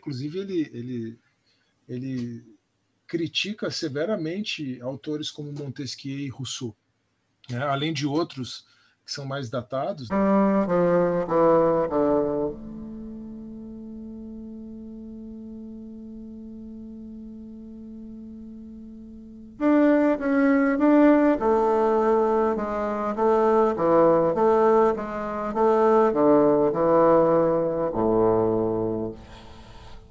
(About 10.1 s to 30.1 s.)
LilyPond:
\new Staff \with { instrumentName = "bassoon" } { \time 4/4 \tempo 4 = 101 g4 f4 e4 d4 | a1~ | a1~ | a1 |
d'4 cis'4 d'4 a4~ | a4 gis4 a4 e4 | a4 gis4 a4 d4 | e2 a,2 | }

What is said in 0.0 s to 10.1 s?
inclusive, ele, ele, ele critica severamente autores como Montesquieu e Rousseau, né? além de outros que são mais datados,